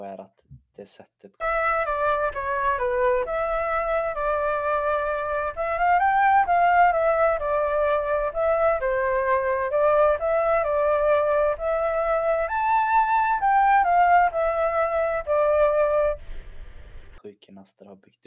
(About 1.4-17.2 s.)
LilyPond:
\new Staff \with { instrumentName = "flute" } { \time 4/4 \tempo 4 = 130 e''4 d''4 cis''4 b'4 | e''2 d''2~ | d''4 e''8 f''8 g''4 f''4 | e''4 d''2 e''4 |
c''2 d''4 e''4 | d''2 e''2 | a''2 g''4 f''4 | e''2 d''2 | }